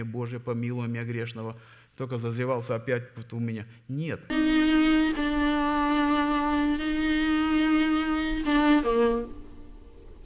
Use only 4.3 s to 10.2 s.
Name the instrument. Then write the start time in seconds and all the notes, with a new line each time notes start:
viola
4.30 D#4
5.16 D4
6.79 D#4
8.45 D4
8.83 A#3